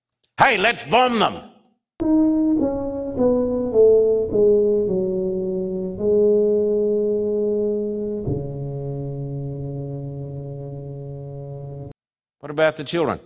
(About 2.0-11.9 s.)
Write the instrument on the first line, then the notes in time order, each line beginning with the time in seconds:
tuba
2.00 D#4
2.59 C#4
3.17 B3
3.72 A3
4.31 G#3
4.87 F#3
5.98 G#3
8.26 C#3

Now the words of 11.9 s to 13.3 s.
What about the children?